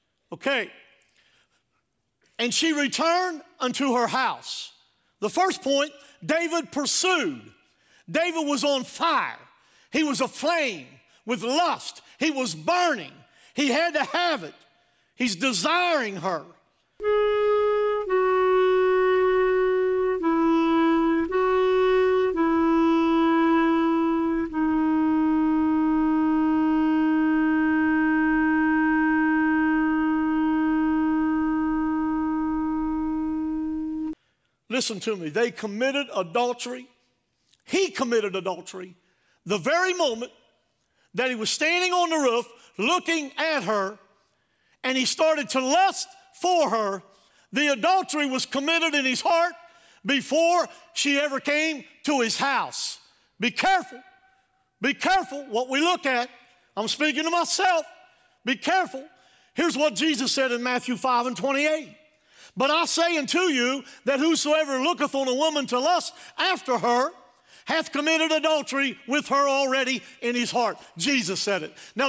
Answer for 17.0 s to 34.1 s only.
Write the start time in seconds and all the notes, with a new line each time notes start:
17.00 G#4
18.06 F#4
20.19 E4
21.28 F#4
22.33 E4
24.49 D#4